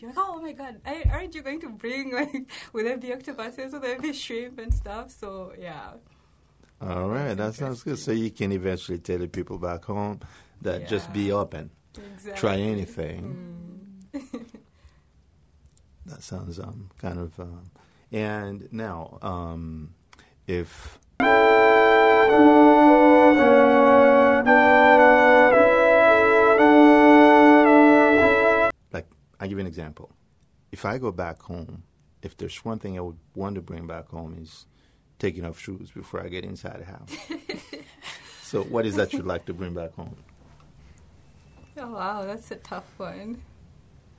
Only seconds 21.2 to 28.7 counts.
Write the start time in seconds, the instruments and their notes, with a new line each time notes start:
21.20 tuba C#4, trombone E4, horn A4, trumpet G5
22.28 trombone D4, trumpet F#5
22.34 tuba D4
22.86 horn B4
23.34 tuba A#3, trombone C#4, horn C#5
24.44 tuba B3, trombone D4, horn B4, trumpet G5
24.98 trumpet F#5
25.51 tuba C#4, trombone E4, trumpet E5
26.07 horn A4
26.56 trombone D4, tuba D4, trumpet F#5
27.65 trumpet E5
28.20 tuba C#4, trombone E4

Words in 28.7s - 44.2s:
like, I give you an example. If I go back home, if there's one thing I would want to bring back home is taking off shoes before I get inside the house. so, what is that you'd like to bring back home? Oh wow, that's a tough one.